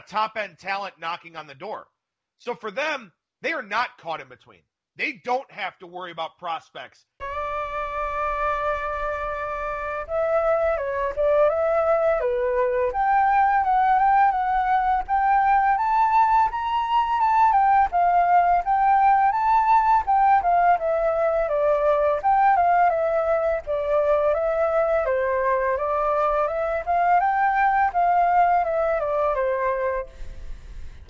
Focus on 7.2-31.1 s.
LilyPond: \new Staff \with { instrumentName = "flute" } { \time 4/4 \tempo 4 = 84 d''1 | e''4 cis''8 d''8 e''4 b'4 | g''4 fis''8 g''8 fis''4 g''4 | a''4 ais''4 a''8 g''8 f''4 |
g''4 a''4 g''8 f''8 e''4 | d''4 g''8 f''8 e''4 d''4 | e''4 c''4 d''4 e''8 f''8 | g''4 f''4 e''8 d''8 c''4 | }